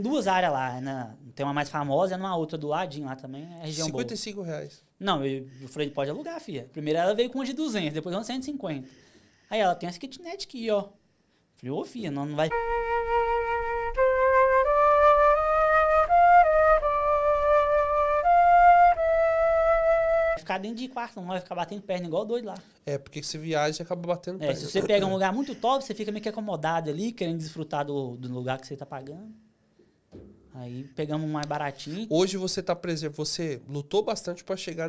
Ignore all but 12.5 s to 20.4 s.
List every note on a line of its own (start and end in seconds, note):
12.50 13.93 A#4
13.96 14.64 C5
14.64 15.34 D5
15.34 16.06 D#5
16.08 16.43 F5
16.43 16.79 D#5
16.80 18.23 D5
18.23 18.94 F5
18.95 20.37 E5